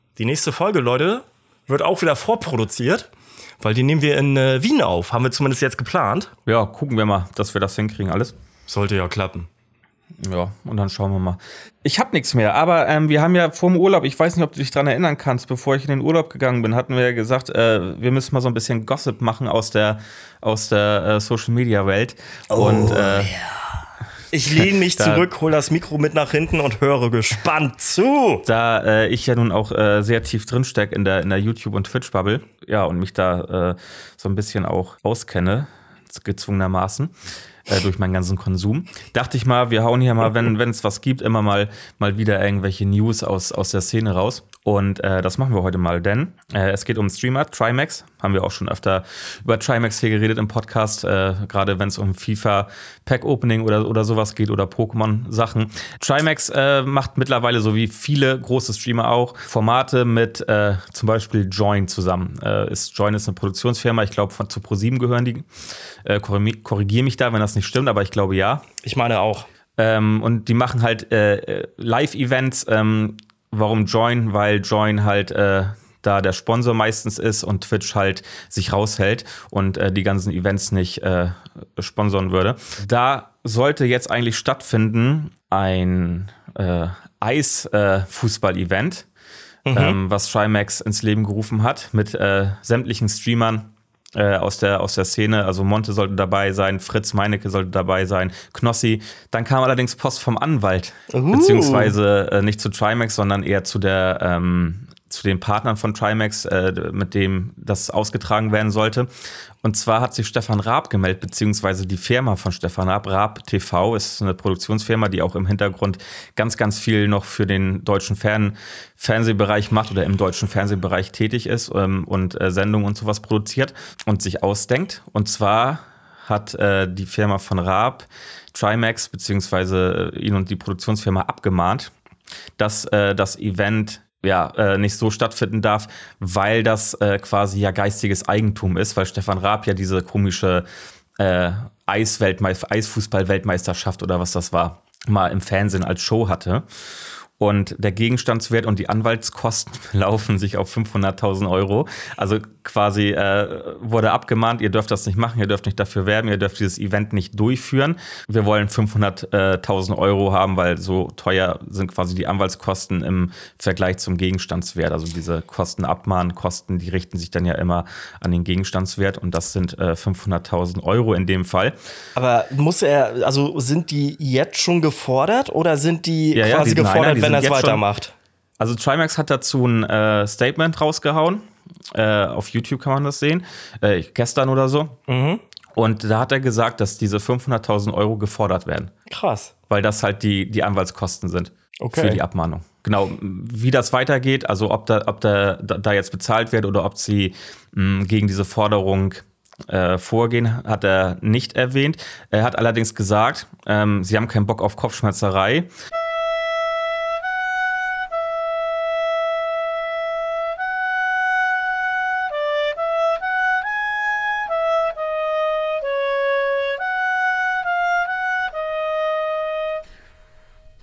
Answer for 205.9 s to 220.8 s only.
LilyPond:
\new Staff \with { instrumentName = "clarinet" } { \time 4/4 \tempo 4 = 138 e''2. fis''4~ | fis''4 e''2.~ | e''2~ e''8. fis''4~ fis''16~ | fis''2~ fis''8. d''4 e''16~ |
e''8. fis''4 gis''2 e''16~ | e''8. dis''2 cis''4~ cis''16~ | cis''4 fis''2 f''4 | fis''4 dis''2. | }